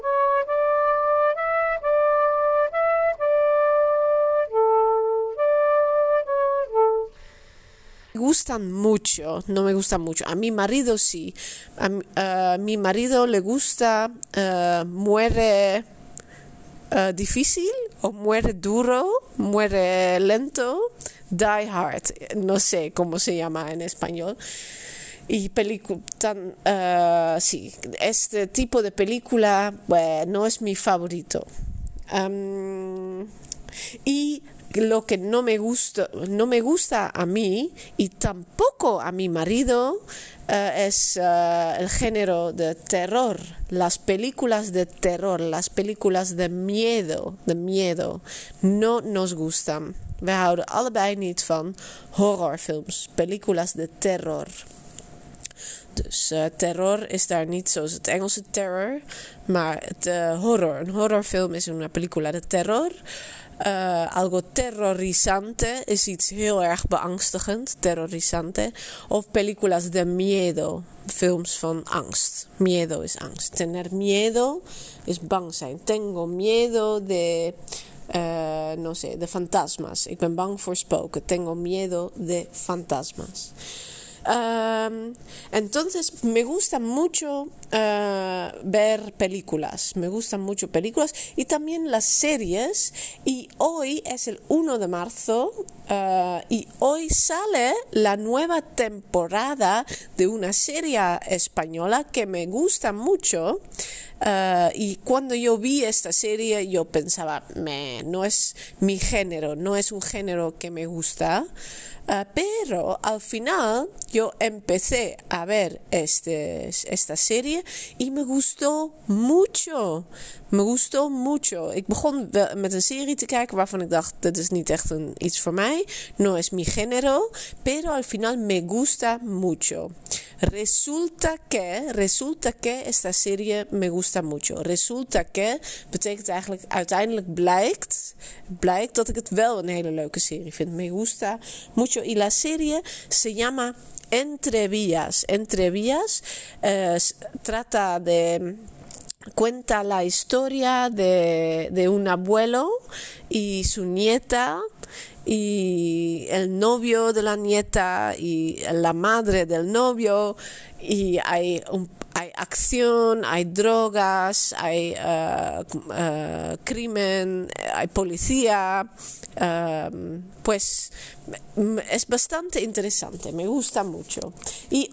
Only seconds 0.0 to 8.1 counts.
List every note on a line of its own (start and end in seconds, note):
0.00 0.44 C#5
0.45 1.34 D5
1.35 1.79 E5
1.81 2.69 D5
2.71 3.15 E5
3.18 4.47 D5
4.47 5.36 A4
5.36 6.23 D5
6.23 6.66 C#5
6.66 7.11 A4